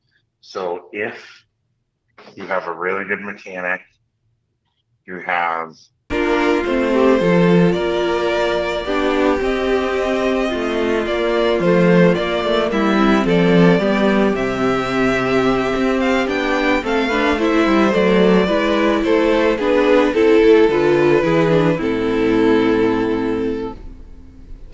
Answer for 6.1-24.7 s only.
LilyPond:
<<
  \new Staff \with { instrumentName = "violin" } { \time 4/4 \tempo 4 = 109 ais'4 c''2 d''4~ | d''2 dis''2~ | dis''4 d''4 c''4 d''4 | e''4 d''2 e''4~ |
e''2 f''8 g''4 f''8~ | f''8 e''4 d''2 c''8~ | c''8 b'4 a'4 b'4.~ | b'8 a'2.~ a'8 | }
  \new Staff \with { instrumentName = "violin" } { \time 4/4 f'4. g'8 a'4 ais'4~ | ais'4 g'2. | f'1 | e'4 a'4 g'2~ |
g'2.~ g'8 a'8 | b'8 c''2 b'4 a'8~ | a'8 gis'4 a'2 gis'8~ | gis'8 e'2.~ e'8 | }
  \new Staff \with { instrumentName = "viola" } { \time 4/4 d'4 c'4 f'2~ | f'4 d'4 c'2~ | c'4 ais4 a4 ais4~ | ais8 c'4. b4 c'4~ |
c'2~ c'8 d'4 c'8 | d'8 e'4 a4 e'4.~ | e'8 d'4 e'4 f'4 e'8 | d'8 c'2.~ c'8 | }
  \new Staff \with { instrumentName = "cello" } { \time 4/4 ais4 a4 f4 ais4~ | ais4 b4 c'2 | a4 ais4 f4 ais8 a8 | g4 f4 g4 c4~ |
c4. c'4 b4 a8~ | a4 g8 fis4 gis4 a8~ | a8 b4 c'8 a8 d4 e8~ | e8 a,2.~ a,8 | }
>>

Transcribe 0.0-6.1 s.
So if you have a really good mechanic, you have,